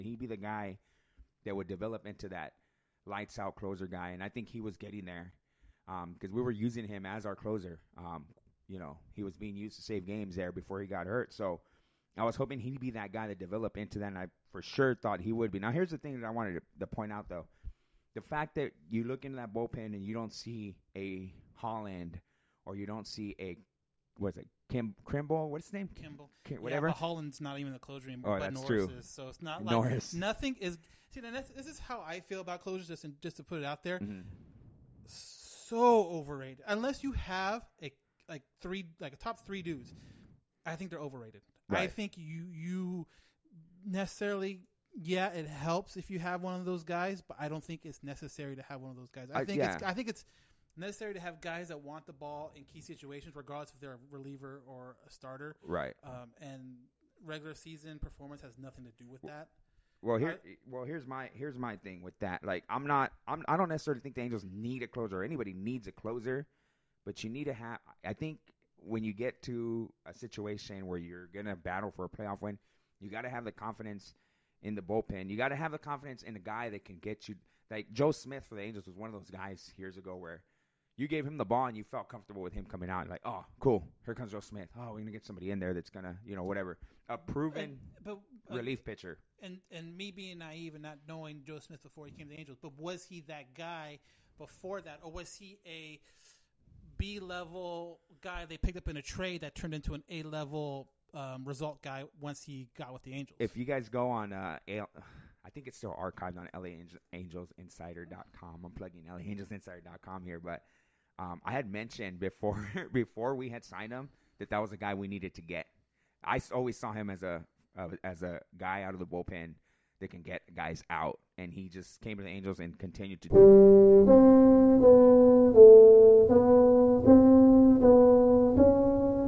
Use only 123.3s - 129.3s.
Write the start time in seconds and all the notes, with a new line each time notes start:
123.33 G3
124.06 C4
124.80 B3
125.53 A3
126.28 B3
127.05 C4
127.81 B3
128.56 C#4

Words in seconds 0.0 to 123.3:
he'd be the guy that would develop into that lights out closer guy, and I think he was getting there because we were using him as our closer. Um, you know, he was being used to save games there before he got hurt, so I was hoping he'd be that guy to develop into that, and I for sure thought he would be. Now, here's the thing that I wanted to, to point out, though. The fact that you look into that bullpen and you don't see a Holland or you don't see a, what's it, Kim Krimble? What's his name? Kimball. Kim, whatever. Yeah, Holland's not even the closer anymore. Oh, but that's Norris true. is. So it's not like Norris. nothing is. See, this is how I feel about closures. Just in, just to put it out there, Mm-hmm. so overrated. Unless you have a like three like a top three dudes, I think they're overrated. I think you you necessarily. Yeah, it helps if you have one of those guys, but I don't think it's necessary to have one of those guys. I I- think it's. I think it's necessary to have guys that want the ball in key situations, regardless if they're a reliever or a starter. Right. Um, and regular season performance has nothing to do with that. Well, here, well, here's my here's my thing with that. Like, I'm not, I'm, I don't necessarily think the Angels need a closer. or Anybody needs a closer, but you need to have. I think when you get to a situation where you're gonna battle for a playoff win, you got to have the confidence in the bullpen. You got to have the confidence in a guy that can get you. Like Joe Smith for the Angels was one of those guys years ago where you gave him the ball and you felt comfortable with him coming out. Like, oh, cool, here comes Joe Smith. Oh, we're gonna get somebody in there that's gonna, you know, whatever, a proven And- but uh, relief pitcher. and and me being naive and not knowing Joe Smith before he came to the Angels, but was he that guy before that, or was he a B level guy they picked up in a trade that turned into an A level um, result guy once he got with the Angels? If you guys go on, uh, A- I think it's still archived on LA AngelsInsider.com. I'm plugging LAAngelsInsider.com here, but um, I had mentioned before before we had signed him that that was a guy we needed to get. I always saw him as a uh, as a guy out of the bullpen that can get guys out, and he just came to the Angels and continued to